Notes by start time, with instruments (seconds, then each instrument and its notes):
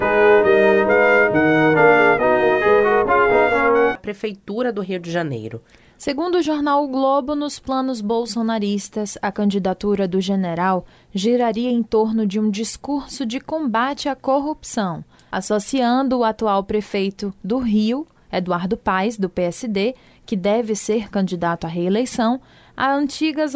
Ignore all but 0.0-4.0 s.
0.00 tuba G#3, trombone D#4, horn G#4, trumpet B4
0.43 tuba G3, horn A#4, trumpet D#5
0.83 tuba G#3, horn B4, trumpet F5
1.31 tuba D#3, horn A#4, trumpet F#5
1.73 tuba A#3, trombone D4, trumpet F5
1.96 horn G#4
2.18 tuba B3, trombone D#4, horn F#4, trumpet D#5
2.39 tuba A#3
2.60 tuba G#3, trombone G#4, horn B4
2.83 trombone F#4, horn A#4
3.04 tuba C#4, trombone F4, horn G#4, trumpet F5
3.30 tuba B3, trombone D#4
3.48 tuba A#3, trombone C#4, horn A#4
3.74 trumpet F#5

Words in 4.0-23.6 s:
Prefeitura do Rio de Janeiro. Segundo o jornal o Globo, nos planos bolsonaristas, a candidatura do general giraria em torno de um discurso de combate à corrupção, associando o atual prefeito do Rio, Eduardo Paes, do PSD, que deve ser candidato à reeleição, a antigas